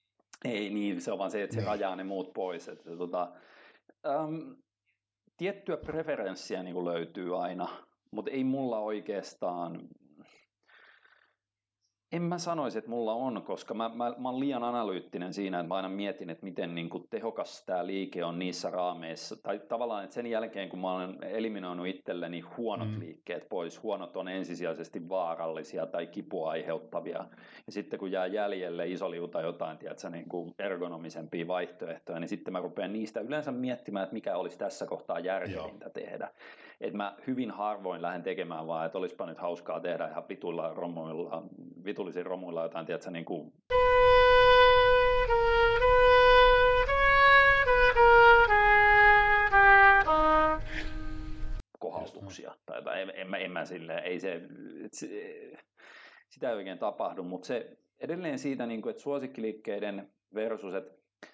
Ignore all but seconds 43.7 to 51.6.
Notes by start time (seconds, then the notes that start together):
43.70 B4
45.28 A#4
45.80 B4
46.87 C#5
47.66 B4
47.95 A#4
48.48 G#4
49.51 G4
50.05 D#4